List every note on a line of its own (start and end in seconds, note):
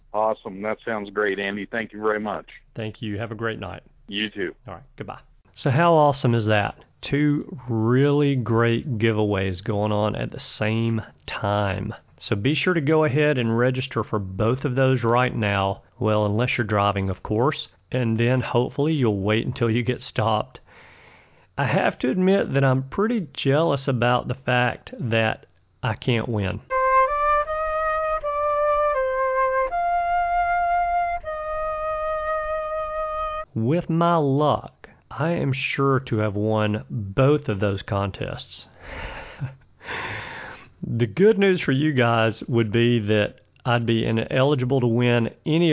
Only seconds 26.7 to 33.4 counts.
26.70 27.06 C5
27.06 27.44 D5
27.45 28.20 D#5
28.22 28.94 D5
28.94 29.69 C5
29.70 31.20 F5
31.23 33.44 D#5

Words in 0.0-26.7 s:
awesome that sounds great andy thank you very much Thank you. Have a great night. you too All right. Goodbye. So, how awesome is that? Two really great giveaways going on at the same time. So, be sure to go ahead and register for both of those right now. Well, unless you're driving, of course. And then hopefully you'll wait until you get stopped. I have to admit that I'm pretty jealous about the fact that I can't win.